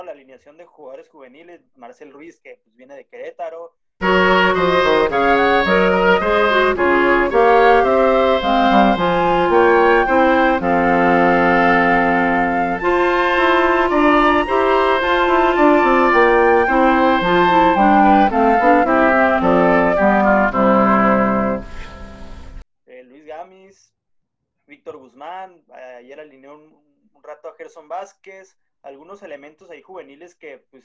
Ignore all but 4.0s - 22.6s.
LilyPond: <<
  \new Staff \with { instrumentName = "flute" } { \time 4/4 \tempo 4 = 109 cis''4 dis''4 f''8 fis''8 dis''4~ | dis''4 cis''4 f''4 e''4 | f''4 gis''4 g''2 | f''1 |
a''2 ais''2 | a''2 g''2 | a''4 g''4 f''4 e''4 | d''2 c''2 | }
  \new Staff \with { instrumentName = "oboe" } { \time 4/4 ais'4 c''4 cis''4. ais'8 | c''4 gis'4 cis''4 c''4~ | c''2 cis''4 c''4 | a'1 |
c''2 d''4 c''4~ | c''4 d''2 c''4~ | c''4. b'8 a'4 g'4 | a'4 g'8 f'8 e'2 | }
  \new Staff \with { instrumentName = "clarinet" } { \time 4/4 fis'2 gis'4 ais'4 | gis'8 fis'8 f'4 g'2 | c'4 f'2 e'4 | c'1 |
f'2. g'4 | f'2. e'4 | f'8 e'8 d'4 c'8 d'8 e'8 c'8~ | c'4 b4 g2 | }
  \new Staff \with { instrumentName = "bassoon" } { \time 4/4 fis4 f8 dis8 cis4 fis4 | gis4 cis4 ais4 c'4 | gis8 g8 f4 ais4 c'4 | f1 |
f'4 e'4 d'4 e'4 | f'8 e'8 d'8 c'8 ais4 c'4 | f4 g4 a8 b8 c'4 | f4 g4 c2 | }
>>